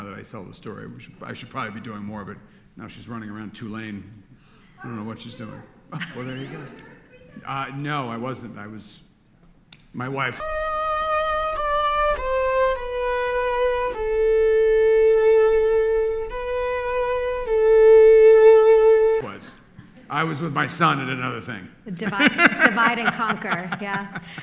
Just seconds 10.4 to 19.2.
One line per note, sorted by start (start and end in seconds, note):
10.40 11.56 D#5
11.56 12.15 D5
12.17 12.75 C5
12.75 13.93 B4
13.93 16.29 A4
16.29 17.46 B4
17.46 19.21 A4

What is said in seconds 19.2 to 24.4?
was. I was with my son at another thing. Divide, divide and conquer, yeah.